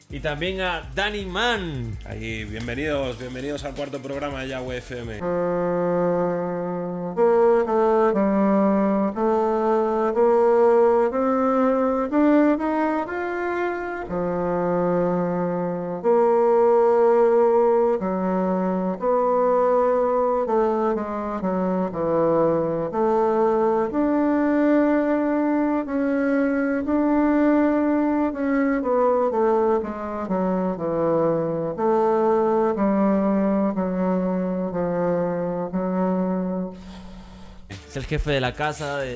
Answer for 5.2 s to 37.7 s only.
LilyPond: \new Staff \with { instrumentName = "bassoon" } { \time 4/4 \tempo 4 = 61 f2 ais8 a8 g4 | a4 ais4 c'4 d'8 dis'8 | f'4 f2 ais4~ | ais4 fis4 b4. a8 |
gis8 fis8 e4 a4 d'4~ | d'4 cis'4 d'4. cis'8 | b8 a8 gis8 fis8 e4 a4 | g4 fis4 f4 fis4 | }